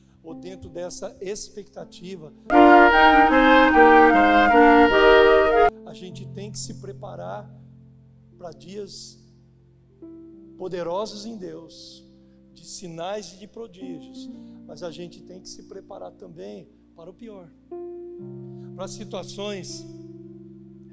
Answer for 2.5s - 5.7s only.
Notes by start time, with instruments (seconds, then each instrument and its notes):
2.50 bassoon D4, clarinet F4, oboe A#4, flute F5
2.92 bassoon D#4, clarinet D#4, flute G5
3.12 clarinet D4
3.24 bassoon C4, clarinet D#4, flute G#5
3.31 oboe C5
3.72 bassoon A#3, oboe G4, flute G5
4.09 bassoon G#3, oboe C5, flute F5
4.49 bassoon A#3, clarinet D4, oboe A#4
4.88 bassoon D#3, clarinet G4, flute D#5
5.50 clarinet G#4, flute F5